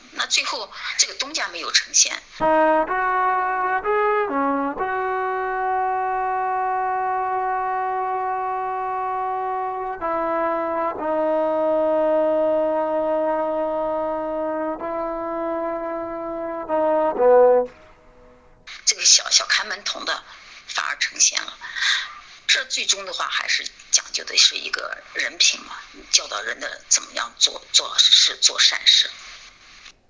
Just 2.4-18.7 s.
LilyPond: \new Staff \with { instrumentName = "trombone" } { \time 4/4 \tempo 4 = 126 dis'4 fis'2 gis'4 | cis'4 fis'2.~ | fis'1~ | fis'1 |
e'2 dis'2~ | dis'1~ | dis'2 e'2~ | e'2 dis'4 b4 | }